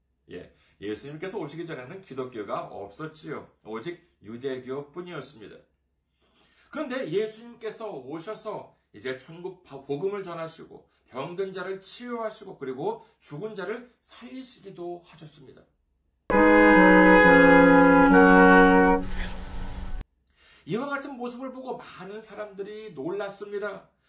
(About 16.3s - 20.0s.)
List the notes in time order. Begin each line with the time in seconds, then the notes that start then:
16.30 G#3 D#4 G#4 B4
16.74 F#3
17.22 F3 C#4
18.08 F#3 F#4 A#4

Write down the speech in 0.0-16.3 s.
예, 예수님께서 오시기 전에는 기독교가 없었지요. 오직 유대교 뿐이었습니다. 그런데 예수님께서 오셔서 이제 천국 복음을 전하시고 병든 자를 치유하시고 그리고 죽은 자를 살리시기도 하셨습니다.